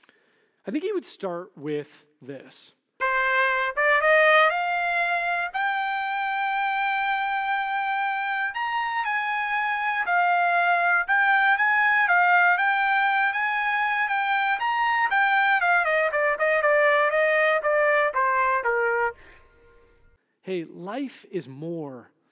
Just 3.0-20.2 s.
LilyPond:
\new Staff \with { instrumentName = "trumpet" } { \time 4/4 \tempo 4 = 119 c''4. d''8 dis''4 f''4~ | f''4 g''2.~ | g''2. ais''4 | gis''2 f''2 |
g''4 gis''4 f''4 g''4~ | g''8 gis''4. g''4 ais''4 | g''4 f''8 dis''8 d''8 dis''8 d''4 | dis''4 d''4 c''4 ais'4 | }